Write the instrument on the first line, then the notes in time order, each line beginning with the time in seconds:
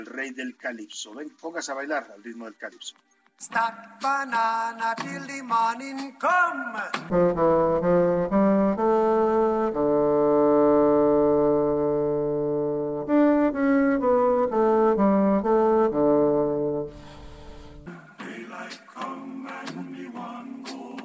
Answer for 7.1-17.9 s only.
bassoon
7.10 F3
7.34 E3
7.80 F3
8.30 G3
8.76 A3
9.72 D3
13.06 D4
13.52 C#4
13.99 B3
14.50 A3
14.96 G3
15.42 A3
15.90 D3